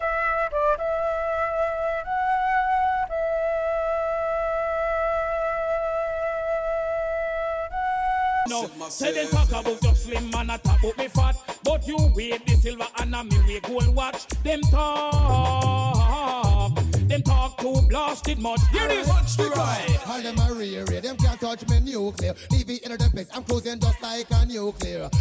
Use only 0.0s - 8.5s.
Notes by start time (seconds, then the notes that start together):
0.00 E5
0.51 D5
0.77 E5
2.03 F#5
3.08 E5
7.70 F#5